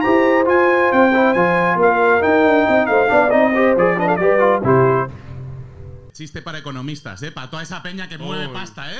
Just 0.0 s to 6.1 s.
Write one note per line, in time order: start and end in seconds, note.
0.00 0.47 E4
0.00 0.45 G4
0.00 1.78 C5
0.00 0.44 A#5
0.45 1.10 F4
0.45 0.91 F4
0.45 0.92 G#5
0.92 1.34 C4
0.92 1.33 G5
1.14 1.35 E4
1.33 1.75 F3
1.33 2.20 F4
1.33 1.77 G#5
1.75 2.19 A#3
1.75 2.67 A#4
1.75 2.22 F5
2.20 3.07 D#4
2.20 2.44 D#4
2.20 2.86 G5
2.44 2.66 D4
2.67 2.88 C4
2.67 2.89 D#5
2.86 3.10 A3
2.86 3.09 C5
2.86 3.30 F5
3.07 3.32 B3
3.07 3.29 D4
3.07 3.52 D5
3.30 3.76 C4
3.30 3.52 D#4
3.30 3.74 D#5
3.54 3.77 G4
3.54 3.98 C5
3.76 4.18 F3
3.76 3.97 G#4
3.76 3.99 D5
3.97 4.19 D4
3.97 4.07 B4
3.97 4.08 D#5
4.07 4.18 A4
4.07 4.16 F5
4.16 4.62 G3
4.16 4.39 G4
4.16 4.64 B4
4.16 4.59 D5
4.39 4.61 F4
4.63 5.07 C3
4.63 5.07 E4
4.63 5.08 G4
4.63 5.10 C5